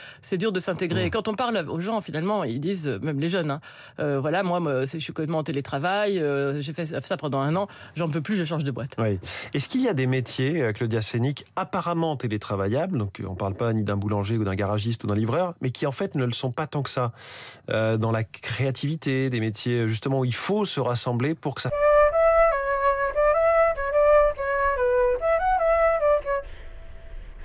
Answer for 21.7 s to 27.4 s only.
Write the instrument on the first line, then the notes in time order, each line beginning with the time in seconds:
flute
21.70 D5
22.11 E5
22.51 C#5
23.14 D5
23.33 E5
23.75 C#5
23.92 D5
24.37 C#5
24.76 B4
25.20 E5
25.39 F#5
25.58 E5
25.99 D5
26.24 C#5